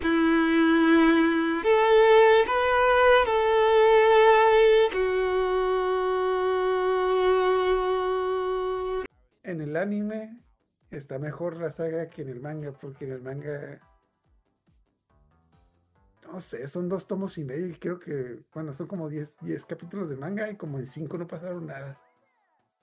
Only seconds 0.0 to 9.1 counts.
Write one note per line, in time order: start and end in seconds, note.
0.02 1.63 E4
1.63 2.45 A4
2.47 3.25 B4
3.25 4.89 A4
4.93 9.04 F#4